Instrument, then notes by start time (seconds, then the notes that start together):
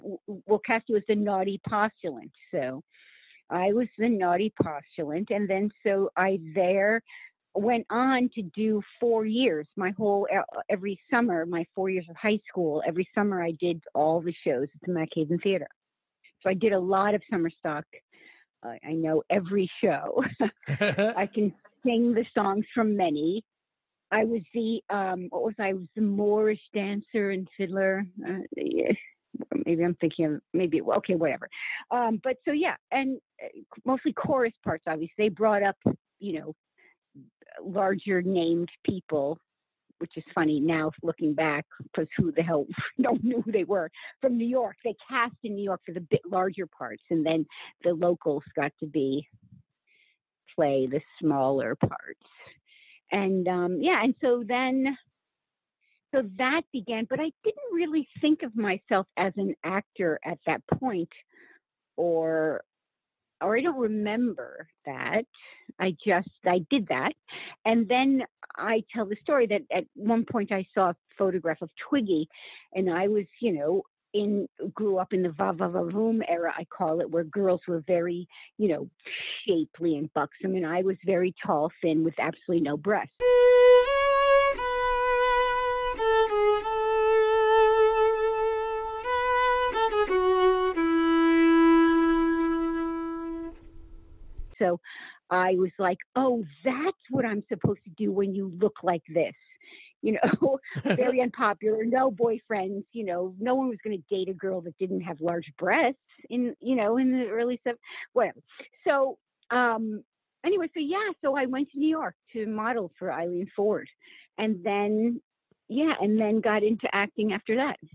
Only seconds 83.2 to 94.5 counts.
violin
83.20 B4
83.85 C#5
84.57 B4
85.97 A4
86.29 G#4
86.62 A4
89.03 B4
89.73 A4
89.91 G#4
90.08 F#4
90.75 E4